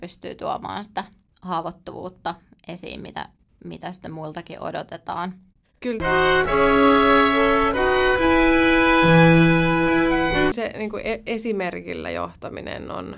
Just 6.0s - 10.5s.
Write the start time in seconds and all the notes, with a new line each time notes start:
6.00 D#4 F#4 C5 F#5
6.45 C#4 G#4 C#5 E5
7.32 A4
7.72 D#4 F#4 B4 F#5
8.17 E4 G#5
9.02 E3
9.87 E4
10.09 F#5
10.31 D4 F#4